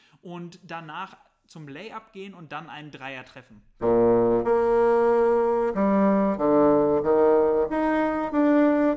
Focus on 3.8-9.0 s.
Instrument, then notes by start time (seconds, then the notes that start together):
bassoon
3.81 A#2
4.44 A#3
5.74 G3
6.37 D3
7.02 D#3
7.70 D#4
8.32 D4